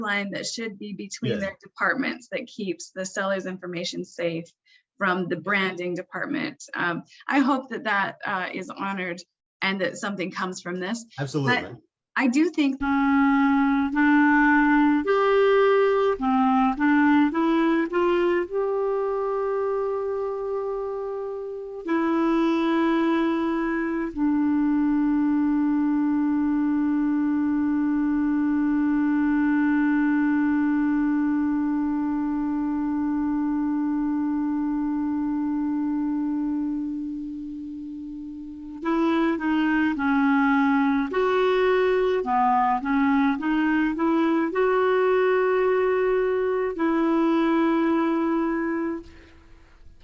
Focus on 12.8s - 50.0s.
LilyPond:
\new Staff \with { instrumentName = "clarinet" } { \time 4/4 \tempo 4 = 53 cis'4 d'4 g'4 c'8 d'8 | e'8 f'8 g'2. | e'2 d'2~ | d'1~ |
d'1~ | d'2. e'8 dis'8 | cis'4 fis'4 b8 cis'8 dis'8 e'8 | fis'2 e'2 | }